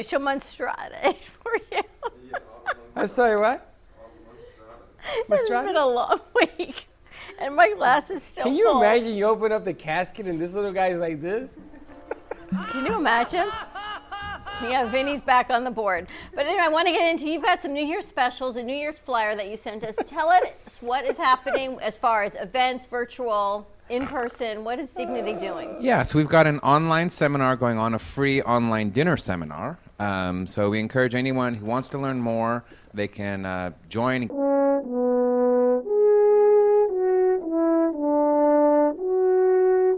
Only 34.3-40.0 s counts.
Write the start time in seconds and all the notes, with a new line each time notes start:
34.30 C#4
34.83 B3
35.85 G#4
36.88 F#4
37.41 E4
37.93 D4
38.97 F#4